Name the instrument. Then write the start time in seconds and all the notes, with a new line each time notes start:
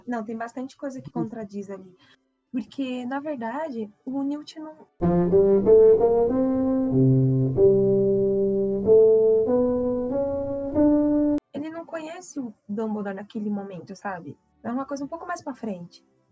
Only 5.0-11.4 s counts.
tuba
5.01 F3
5.30 G3
5.65 A3
5.99 A#3
6.28 C4
6.91 C3
7.56 G3
8.85 A3
9.46 B3
10.09 C#4
10.74 D4